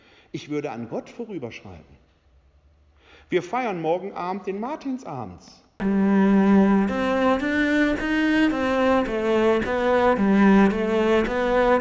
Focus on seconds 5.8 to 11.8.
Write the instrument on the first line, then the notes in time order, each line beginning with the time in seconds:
cello
5.80 G3
6.89 C4
7.40 D4
7.99 D#4
8.50 C4
9.06 A3
9.65 B3
10.17 G3
10.70 A3
11.27 B3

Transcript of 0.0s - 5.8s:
Ich würde an Gott vorüberschreiten. Wir feiern morgen Abend den Martinsabend.